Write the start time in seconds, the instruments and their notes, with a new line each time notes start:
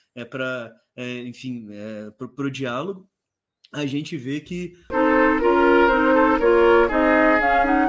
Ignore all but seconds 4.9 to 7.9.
4.90 bassoon C4, clarinet D#4, oboe A4, flute C5
5.39 bassoon C#4, clarinet F4, flute A#4, oboe A#4
5.87 bassoon C4, clarinet D#4, flute C5
6.14 oboe A4
6.38 bassoon A#3, clarinet F4, oboe A#4, flute C#5
6.87 bassoon C4, clarinet D#4, oboe G#4, flute D#5
7.39 bassoon C#4, clarinet C#4, flute F5
7.64 clarinet D#4, flute F#5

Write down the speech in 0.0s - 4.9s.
é, para, é, enfim, é, para o diálogo, a gente vê que